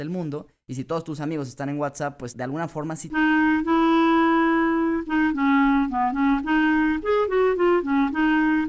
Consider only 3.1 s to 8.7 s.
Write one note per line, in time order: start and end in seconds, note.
3.10 3.63 D#4
3.63 5.03 E4
5.06 5.33 D#4
5.33 5.89 C#4
5.89 6.12 B3
6.12 6.40 C#4
6.43 6.99 D#4
7.02 7.28 G#4
7.28 7.56 F#4
7.56 7.82 F4
7.82 8.10 C#4
8.11 8.67 D#4